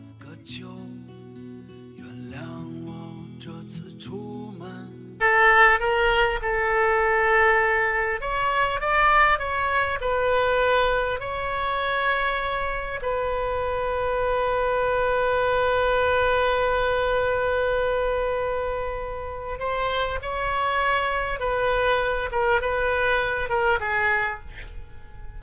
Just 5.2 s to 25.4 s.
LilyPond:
\new Staff \with { instrumentName = "oboe" } { \time 4/4 \tempo 4 = 100 a'4 ais'4 a'2~ | a'4 cis''4 d''4 cis''4 | b'2 cis''2~ | cis''4 b'2.~ |
b'1~ | b'1 | c''4 cis''2 b'4~ | b'8 ais'8 b'4. ais'8 gis'4 | }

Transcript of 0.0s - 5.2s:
个原谅我这次出门